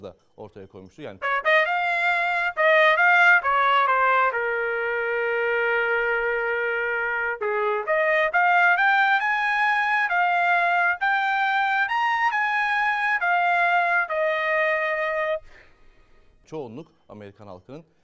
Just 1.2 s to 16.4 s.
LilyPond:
\new Staff \with { instrumentName = "trumpet" } { \time 4/4 \tempo 4 = 135 cis''8 dis''8 f''2 dis''4 | f''4 cis''4 c''4 ais'4~ | ais'1~ | ais'2 gis'4 dis''4 |
f''4 g''4 gis''2 | f''2 g''2 | ais''4 gis''2 f''4~ | f''4 dis''2. | }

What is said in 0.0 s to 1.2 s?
da ortaya koymuştu. Yani